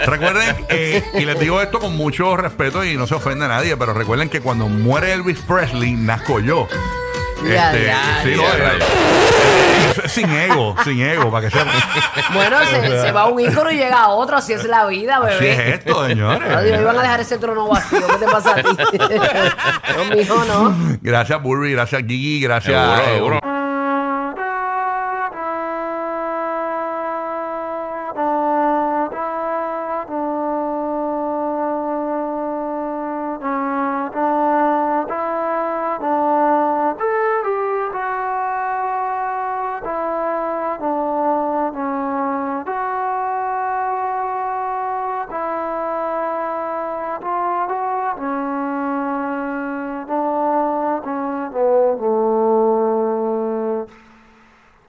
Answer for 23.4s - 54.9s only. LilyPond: \new Staff \with { instrumentName = "trombone" } { \time 4/4 \tempo 4 = 63 cis'4 fis'4 e'2~ | e'4 d'4 e'4 d'4~ | d'2~ d'8 cis'8. d'8.~ | d'16 e'4 d'4 a'8 g'8 fis'8.~ |
fis'4~ fis'16 e'4 d'4 cis'8.~ | cis'16 fis'2~ fis'8. e'4~ | e'4 f'8 fis'8 cis'2 | d'4 cis'8 b8 a2 | }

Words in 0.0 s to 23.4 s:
Recuerden, eh, y les digo esto con mucho respeto y no se ofende a nadie, pero recuerden que cuando muere Elvis Presley, nazco yo. Ya, Este, ya, sí, ya. no, Ya, eh, eh, sin ego, sin ego, para que sepan. Bueno, se, se va un ícono y llega otro, así es la vida, Así es bebé. esto, señores. Adiós, iban a dejar ese trono vacío. ¿Qué te pasa a ti? no, mijo, no. Gracias, Burby, gracias, Gigi, gracias, Seguro, eh, seguro.